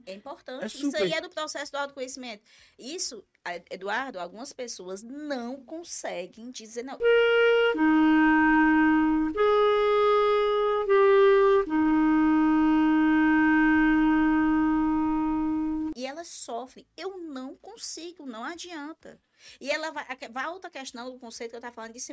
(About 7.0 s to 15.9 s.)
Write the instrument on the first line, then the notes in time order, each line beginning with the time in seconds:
clarinet
7.00 A#4
7.74 D#4
9.34 G#4
10.86 G4
11.66 D#4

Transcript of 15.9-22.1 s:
E elas sofrem. Eu não consigo, não adianta. E ela vai, vai a outra questão do conceito que eu estava falando de se